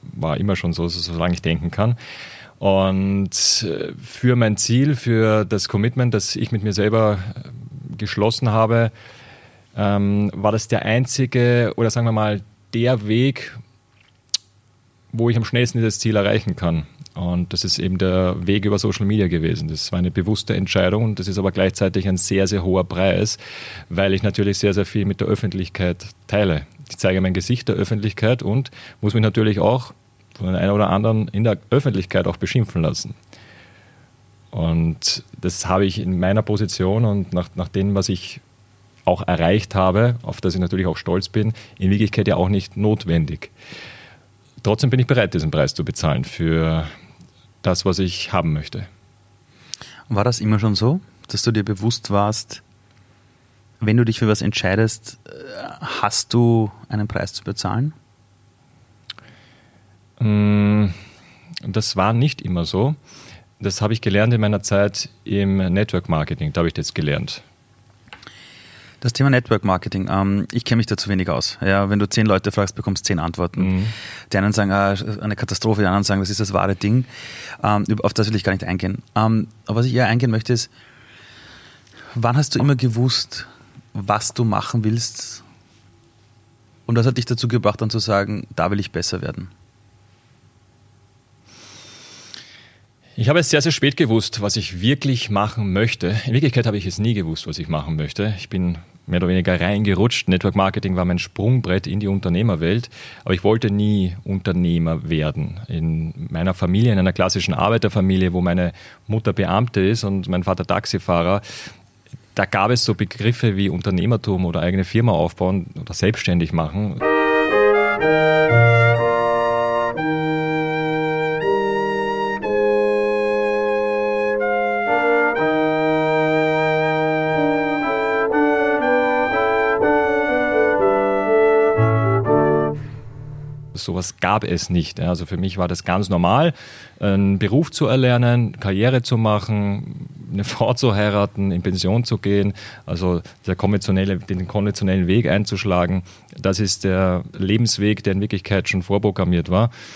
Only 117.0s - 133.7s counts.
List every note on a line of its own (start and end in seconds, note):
117.00 117.48 D#4
117.00 117.47 G4
117.00 117.49 A#4
117.00 117.73 D#5
117.49 117.99 G#3
117.49 117.99 G#4
117.49 117.74 C5
117.73 117.99 D5
117.73 117.97 F5
117.99 118.48 D#3
117.99 118.97 A#4
117.99 118.50 D#5
117.99 118.48 G5
118.48 118.98 A#2
118.48 119.94 D5
118.48 118.94 F5
118.94 119.94 A#3
118.94 119.95 F4
118.94 119.92 A#5
119.94 121.41 D#3
119.94 124.86 D#4
119.94 122.40 A#4
119.94 121.40 G5
121.40 122.39 G3
121.40 122.39 A#5
122.41 124.88 G#3
122.41 124.86 C5
122.41 124.38 G#5
124.39 125.34 F5
124.86 125.37 A#3
124.86 125.35 D4
124.86 127.81 A#4
125.34 127.34 D#3
125.34 127.81 D#4
125.34 128.30 G5
127.35 127.84 D4
127.81 128.32 C#4
127.81 128.30 E4
127.81 128.82 A4
128.31 129.30 D4
128.31 128.55 D4
128.31 128.80 F#5
128.55 128.78 C#4
128.78 129.27 B3
128.78 129.29 B4
128.78 129.79 G5
129.29 129.79 C#4
129.29 129.81 E4
129.29 130.27 A4
129.79 130.03 D4
129.79 131.75 D4
129.79 130.79 F#5
130.03 130.28 C#4
130.28 130.52 B3
130.28 131.27 B4
130.52 130.76 A3
130.78 131.25 G3
130.78 132.24 E5
131.25 131.74 A3
131.25 132.02 A4
131.75 132.25 A2
131.75 132.24 C#4
132.02 132.24 G4
132.24 132.75 D3
132.24 132.74 A3
132.24 132.73 F#4
132.24 132.73 D5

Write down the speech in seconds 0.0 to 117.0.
war immer schon so, solange ich denken kann. Und äh, für mein Ziel, für das Commitment, das ich mit mir selber äh, geschlossen habe, ähm, war das der einzige oder sagen wir mal der Weg, wo ich am schnellsten dieses Ziel erreichen kann. Und das ist eben der Weg über Social Media gewesen. Das war eine bewusste Entscheidung und das ist aber gleichzeitig ein sehr, sehr hoher Preis, weil ich natürlich sehr, sehr viel mit der Öffentlichkeit teile. Ich zeige mein Gesicht der Öffentlichkeit und muss mich natürlich auch von den einen oder anderen in der Öffentlichkeit auch beschimpfen lassen. Und das habe ich in meiner Position und nach, nach dem, was ich auch erreicht habe, auf das ich natürlich auch stolz bin, in Wirklichkeit ja auch nicht notwendig. Trotzdem bin ich bereit, diesen Preis zu bezahlen für das, was ich haben möchte. War das immer schon so, dass du dir bewusst warst, wenn du dich für was entscheidest, äh, hast du einen Preis zu bezahlen? Mm, das war nicht immer so. Das habe ich gelernt in meiner Zeit im Network Marketing. Da habe ich das gelernt. Das Thema Network Marketing, ähm, ich kenne mich da zu wenig aus. Ja, wenn du zehn Leute fragst, bekommst du zehn Antworten. Mhm. Die einen sagen, ah, eine Katastrophe, die anderen sagen, das ist das wahre Ding. Ähm, auf das will ich gar nicht eingehen. Ähm, aber was ich eher eingehen möchte, ist, wann hast du immer gewusst, was du machen willst? Und was hat dich dazu gebracht, dann zu sagen, da will ich besser werden? Ich habe es sehr, sehr spät gewusst, was ich wirklich machen möchte. In Wirklichkeit habe ich es nie gewusst, was ich machen möchte. Ich bin mehr oder weniger reingerutscht. Network Marketing war mein Sprungbrett in die Unternehmerwelt, aber ich wollte nie Unternehmer werden. In meiner Familie, in einer klassischen Arbeiterfamilie, wo meine Mutter Beamte ist und mein Vater Taxifahrer, da gab es so Begriffe wie Unternehmertum oder eigene Firma aufbauen oder selbstständig machen.